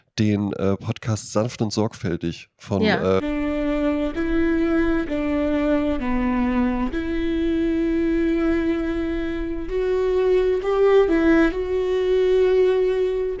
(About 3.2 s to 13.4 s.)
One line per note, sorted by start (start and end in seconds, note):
3.20 4.12 D4
4.15 5.07 E4
5.08 5.99 D4
5.99 6.91 B3
6.92 9.68 E4
9.68 10.61 F#4
10.62 11.08 G4
11.08 11.52 E4
11.52 13.36 F#4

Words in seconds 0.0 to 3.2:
den äh, Podcast Sanft und Sorgfältig von ja.